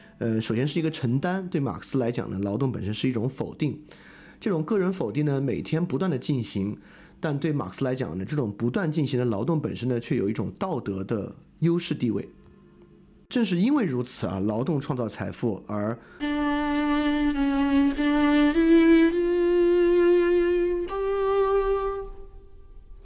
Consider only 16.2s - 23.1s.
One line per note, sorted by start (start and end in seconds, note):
16.20 17.34 D4
17.34 17.92 C#4
17.97 18.54 D4
18.54 19.11 E4
19.11 20.86 F4
20.89 22.05 G4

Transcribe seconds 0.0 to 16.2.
呃，首先是一个承担，对马克思来讲呢，劳动本身是一种否定。这种个人否定呢，每天不断的进行，但对马克思来讲呢，这种不断进行的劳动本身呢，却有一种道德的优势地位。正是因为如此啊，劳动创造财富，而